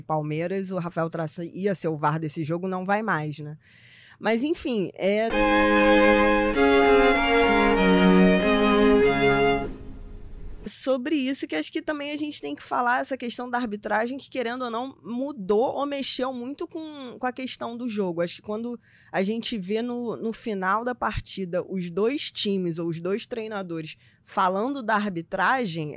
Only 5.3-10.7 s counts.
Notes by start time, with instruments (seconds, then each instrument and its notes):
5.30 cello G#3, viola D#4, violin C5 G#5
6.53 cello C#4, viola C#4, violin G#4 F5
6.85 cello C4
7.15 cello A#3, violin A#4
7.47 cello G#3
7.76 cello F#3, violin D#5
8.40 cello G#3, viola C4, violin G#4
9.00 cello C#3, viola G#3, violin F5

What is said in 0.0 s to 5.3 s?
Palmeiras, o Rafael Traça ia ser o VAR desse jogo, não vai mais, né? Mas, enfim, é